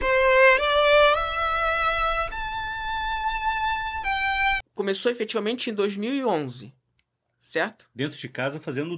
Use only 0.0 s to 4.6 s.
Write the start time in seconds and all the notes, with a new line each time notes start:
0.01 C5
0.58 D5
1.14 E5
2.31 A5
4.04 G5